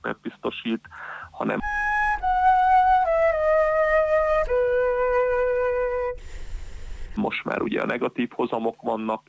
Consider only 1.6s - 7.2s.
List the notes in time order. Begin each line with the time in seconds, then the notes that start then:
1.60 G#5
2.20 F#5
3.05 E5
3.32 D#5
4.47 B4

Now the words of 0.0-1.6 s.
nem biztosít, hanem